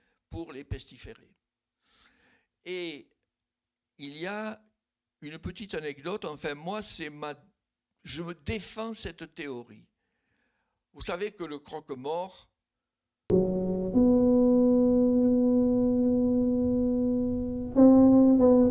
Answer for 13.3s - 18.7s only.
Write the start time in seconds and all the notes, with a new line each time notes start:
13.30 F#3
13.93 B3
17.75 C4
18.39 B3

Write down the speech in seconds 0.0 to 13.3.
pour les pestiférés. Et il y a une petite anecdote, enfin moi, c'est ma... je me défends cette théorie. Vous savez que le croque-mort